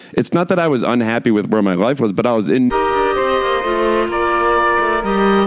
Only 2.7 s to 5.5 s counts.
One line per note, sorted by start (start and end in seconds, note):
2.70 2.92 D#4
2.70 3.63 G4
2.70 3.14 A#4
2.70 4.09 D#5
2.93 3.16 D4
3.14 3.41 C4
3.14 4.07 C5
3.41 3.63 A#3
3.63 4.07 A3
3.63 5.03 F4
4.07 4.77 A#3
4.07 5.46 A#4
4.07 5.04 D5
4.79 5.03 A3
5.03 5.46 G3
5.03 5.46 G4
5.03 5.46 D#5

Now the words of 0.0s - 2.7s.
it's not that I was unhappy with where my life was but I was in